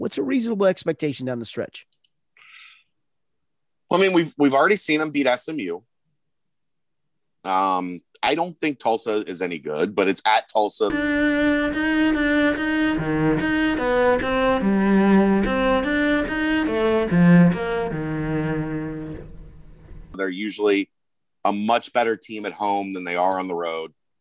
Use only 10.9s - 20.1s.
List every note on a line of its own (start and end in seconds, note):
10.90 11.72 D4
11.73 12.14 D#4
12.14 12.55 D4
12.56 12.97 D#4
12.98 13.39 D#3
13.40 13.77 D#4
13.77 14.19 B3
14.22 14.61 C4
14.61 15.43 G3
15.45 15.83 C4
15.83 16.24 D4
16.28 16.66 D#4
16.66 17.07 A3
17.11 17.52 F3
17.52 17.90 A#3
17.90 19.14 D#3